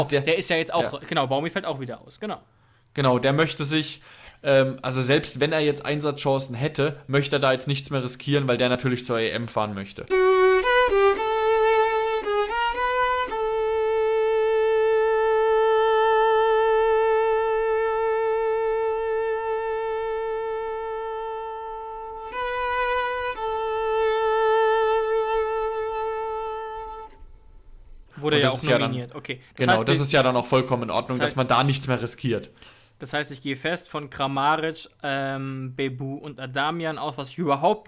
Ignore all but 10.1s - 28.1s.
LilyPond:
\new Staff \with { instrumentName = "violin" } { \time 4/4 \tempo 4 = 113 fis'4 b'8 g'8 a'2 | gis'8 ais'8 b'4 a'2~ | a'1~ | a'1~ |
a'1~ | a'2. b'4~ | b'4 a'2.~ | a'1 | }